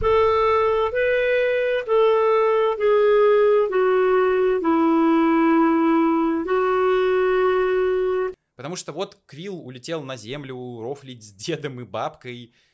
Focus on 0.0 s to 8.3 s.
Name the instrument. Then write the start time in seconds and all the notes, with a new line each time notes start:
clarinet
0.01 A4
0.91 B4
1.86 A4
2.77 G#4
3.69 F#4
4.61 E4
6.44 F#4